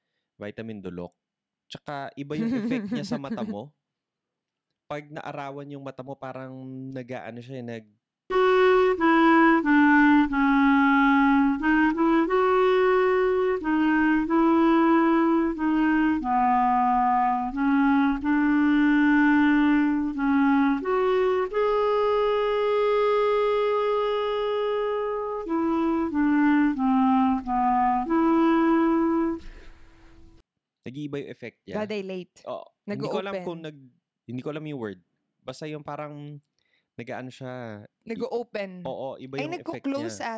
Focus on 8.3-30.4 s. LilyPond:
\new Staff \with { instrumentName = "clarinet" } { \time 4/4 \tempo 4 = 91 fis'4 e'4 d'4 cis'4~ | cis'4 dis'8 e'8 fis'2 | dis'4 e'2 dis'4 | b2 cis'4 d'4~ |
d'2 cis'4 fis'4 | gis'1~ | gis'2 e'4 d'4 | c'4 b4 e'2 | }